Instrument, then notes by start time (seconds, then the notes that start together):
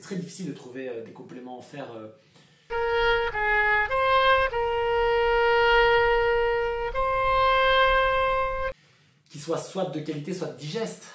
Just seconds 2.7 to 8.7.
oboe
2.70 A#4
3.32 G#4
3.89 C5
4.51 A#4
6.93 C5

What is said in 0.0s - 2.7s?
très difficile de trouver euh, des compléments en fer euh,